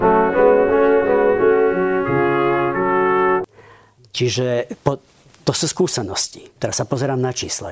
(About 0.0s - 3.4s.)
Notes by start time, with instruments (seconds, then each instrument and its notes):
0.00 tuba F#3, trombone A3, horn C#4, trumpet F#4
0.32 tuba G#3, trombone B3
0.68 tuba A3, trombone C#4
1.03 tuba G#3, trombone B3
1.36 tuba A3, trombone C#4, horn F#4
1.72 tuba F#3
2.04 tuba C#3, horn F4, trumpet G#4
2.73 tuba F#3, horn F#4, trumpet A4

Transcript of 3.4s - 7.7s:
Čiže po, to sú skúsenosti. Teraz sa pozerám na čísla.